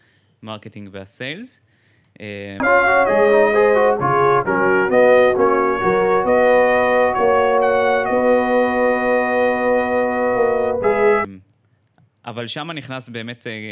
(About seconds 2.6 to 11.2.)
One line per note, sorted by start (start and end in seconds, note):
2.60 3.06 C#4
2.60 2.86 F4
2.60 3.51 C#5
2.60 3.05 F5
2.86 3.07 F#4
3.05 4.00 G#3
3.05 3.30 G#4
3.05 3.96 D#5
3.30 3.53 D#4
3.52 3.74 G#4
3.52 3.97 C5
3.74 3.97 F#4
3.99 4.45 C#3
3.99 4.45 F4
3.99 4.45 G#4
3.99 4.44 C#5
4.45 4.89 F#3
4.45 4.88 C#4
4.45 5.80 F#4
4.45 4.90 A#4
4.88 5.34 B3
4.88 5.35 B3
4.88 5.36 D#5
5.35 5.81 A#3
5.35 5.80 C#4
5.35 6.25 C#5
5.80 6.24 F#3
5.80 10.80 F#4
5.80 6.24 A#4
6.24 7.15 B3
6.24 7.15 B4
6.24 7.14 D#5
7.14 8.09 A#3
7.14 7.59 C#5
7.14 8.07 C#5
7.61 8.05 F#5
8.05 10.35 B3
8.05 11.25 B4
8.05 10.78 D#5
10.35 10.80 A#3
10.81 11.25 G#3
10.81 11.25 G#4
10.81 11.25 E5